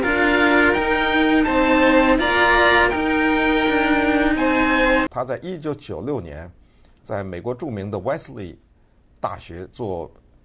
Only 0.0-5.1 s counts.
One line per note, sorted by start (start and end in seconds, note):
0.00 0.72 D4
0.00 0.75 F4
0.00 1.45 A#4
0.00 0.72 F5
0.72 1.44 D#4
0.72 2.18 D#4
0.72 1.43 G5
1.43 2.19 C4
1.43 2.17 C5
1.43 2.16 A5
2.18 2.91 A#3
2.18 2.90 F4
2.18 2.87 D5
2.18 2.89 A#5
2.87 5.07 D#4
2.87 4.32 A#4
2.87 4.34 G5
2.94 3.66 D#4
3.67 4.35 D4
4.35 5.07 C4
4.35 5.07 C5
4.35 5.07 G#5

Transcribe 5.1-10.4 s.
她在一九九六年 在美国著名的 Wesley 大学做